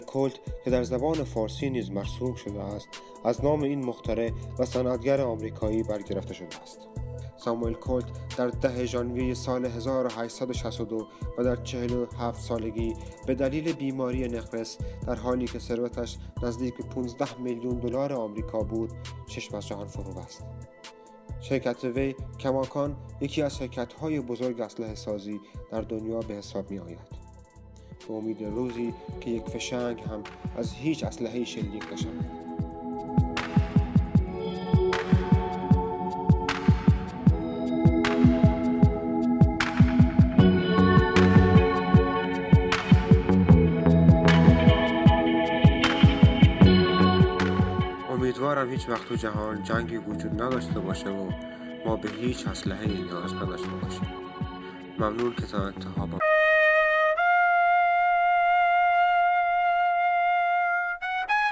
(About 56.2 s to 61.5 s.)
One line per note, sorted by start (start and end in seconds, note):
56.20 57.16 D#5
57.16 61.01 F5
61.01 61.25 F#5
61.28 61.51 G#5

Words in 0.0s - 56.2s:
کلت که در زبان فارسی نیز مرسوم شده است از نام این مخترع و صنعتگر آمریکایی برگرفته شده است. ساموئل کولت در ده ژانویه سال 1862 و در 47 سالگی به دلیل بیماری نقرس در حالی که ثروتش نزدیک 15 میلیون دلار آمریکا بود چشم از جهان فرو بست. شرکت وی کماکان یکی از شرکت های بزرگ اسلحه سازی در دنیا به حساب می آید. به امید روزی که یک فشنگ هم از هیچ اسلحه شلیک نشود. امیدوارم هیچ وقت تو جهان جنگی وجود نداشته باشه و ما به هیچ اسلحه نیاز نداشته باشیم. ممنون که تا انتها با